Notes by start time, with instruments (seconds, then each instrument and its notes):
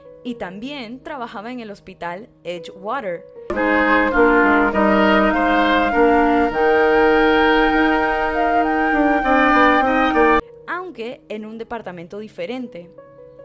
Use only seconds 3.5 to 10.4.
3.50 bassoon G#3, clarinet D#4, oboe G#4, flute C5
4.11 bassoon A#3, clarinet D4, oboe F4, flute A#4
4.43 bassoon G#3
4.71 bassoon G3, clarinet D#4, oboe A#4, flute D#5
5.30 bassoon G#3, oboe C5, flute F5
5.90 bassoon A#3, clarinet D4, oboe A#4
6.50 bassoon D#3, clarinet D#4, flute G5
7.72 bassoon D#4
8.33 flute F5
8.63 flute G5
8.92 bassoon D4
9.23 bassoon C4, clarinet D4, oboe D5
9.52 bassoon B3
9.79 bassoon C4, clarinet D#4, oboe D#5
10.13 bassoon A#3, oboe D5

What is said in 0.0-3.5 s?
y también trabajaba en el hospital Edgewater,